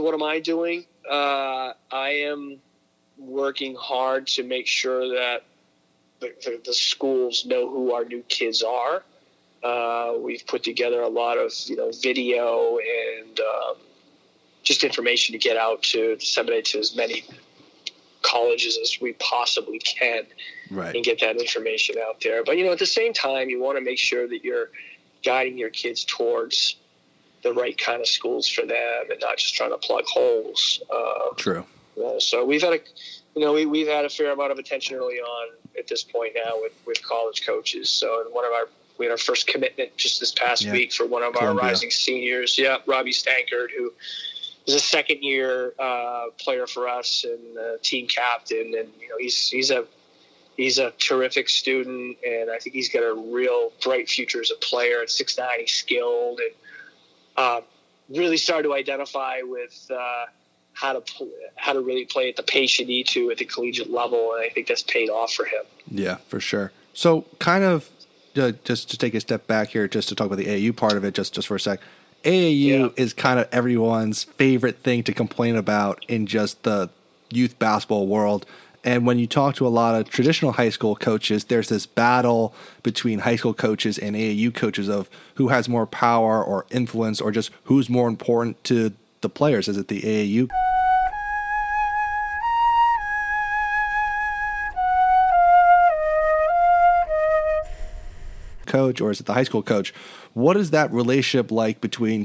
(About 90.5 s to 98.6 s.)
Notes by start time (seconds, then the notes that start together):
90.50 F#5
91.10 G#5
92.41 A#5
92.97 G#5
94.73 F#5
95.31 F5
95.89 D#5
96.47 F5
97.06 D#5